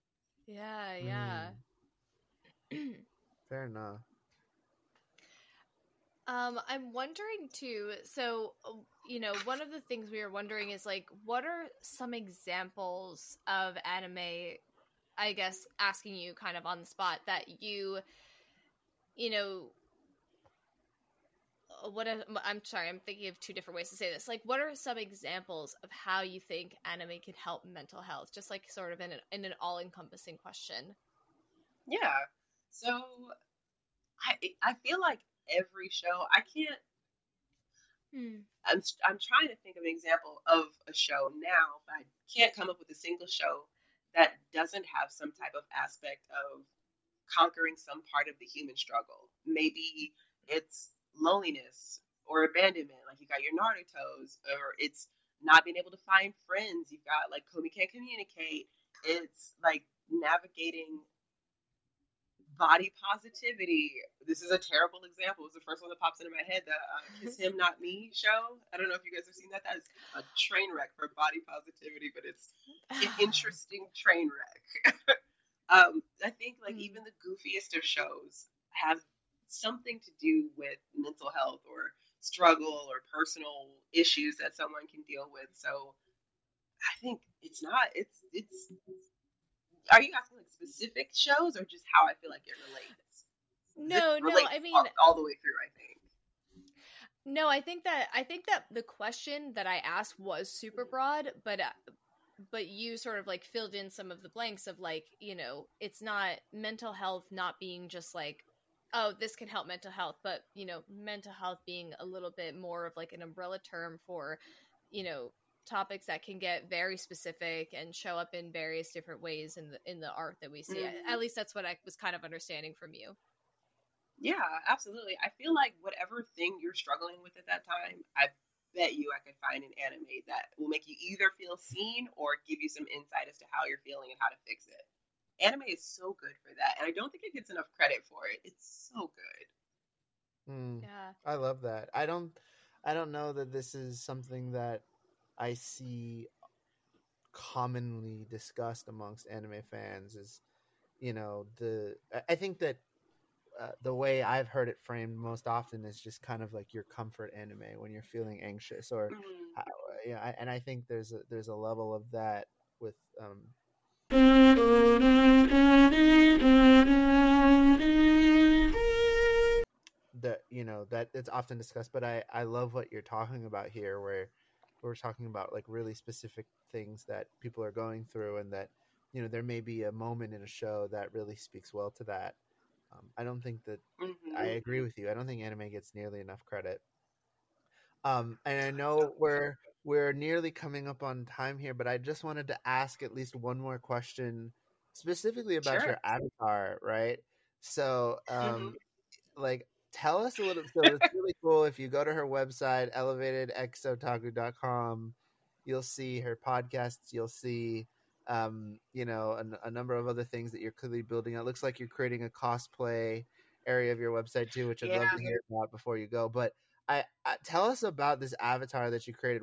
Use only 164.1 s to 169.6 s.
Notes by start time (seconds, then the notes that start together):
164.12 C4
164.57 A#3
165.00 C4
165.50 C#4
165.91 D#4
166.41 C4
166.86 C#4
167.79 D#4
168.73 A#4